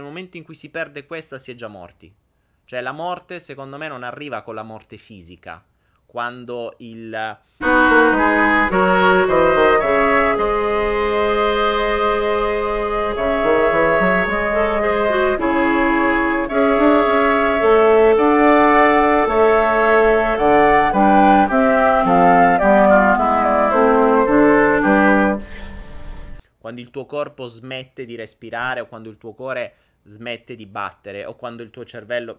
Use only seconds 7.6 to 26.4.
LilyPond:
<<
  \new Staff \with { instrumentName = "flute" } { \time 4/4 \tempo 4 = 108 b'2 cis''4 dis''4 | e''4 dis''2.~ | dis''2 e''2 | dis''2 cis''2 |
e''2. fis''4~ | fis''4 e''2 fis''4 | g''4 e''4 f''4 d''4 | e''8 d''8 c''2 b'4 | }
  \new Staff \with { instrumentName = "oboe" } { \time 4/4 fis'4 gis'4 ais'4 c''4 | cis''4 c''2.~ | c''2 cis''2~ | cis''4 c''4 gis'2 |
cis''2. d''4~ | d''4 cis''2 d''4 | b'4 g'4 a'4 g'8 f'8 | e'2 a'4 g'4 | }
  \new Staff \with { instrumentName = "clarinet" } { \time 4/4 dis'2 fis'2 | gis'1~ | gis'1~ | gis'8 a'8 gis'8 fis'8 e'2 |
gis'2 a'2~ | a'1 | d'4 c'2 b4~ | b4 c'4 d'2 | }
  \new Staff \with { instrumentName = "bassoon" } { \time 4/4 b8 ais8 gis4 fis4 e8 dis8 | cis4 gis2.~ | gis2 cis8 dis8 e8 fis8 | gis2 cis2 |
cis'8 d'8 cis'4 a4 d'4~ | d'4 a2 d4 | g4 c'4 f4 g4 | gis4 a4 d4 g4 | }
>>